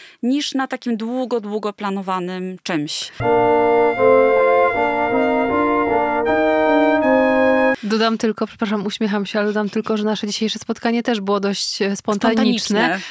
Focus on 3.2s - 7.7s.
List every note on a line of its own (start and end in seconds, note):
3.20 3.97 A#3
3.20 3.96 D4
3.20 3.96 A#4
3.20 6.24 F5
3.96 4.73 A3
3.96 4.34 C4
3.96 4.70 C5
4.38 4.74 F4
4.70 5.11 A#3
4.70 5.10 D4
4.70 6.98 A#4
5.10 5.48 C4
5.10 5.48 D#4
5.48 5.88 D4
5.48 5.86 F4
5.89 6.27 A#3
5.89 6.25 D4
6.25 7.75 D#4
6.25 6.66 D#4
6.25 7.01 G5
6.66 7.02 D4
7.01 7.75 C4
7.01 7.75 C5
7.01 7.75 G#5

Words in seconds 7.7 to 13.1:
Dodam tylko, przepraszam, uśmiecham się, ale dodam tylko, że nasze dzisiejsze spotkanie też było dość e, spontaniczne, spontaniczne.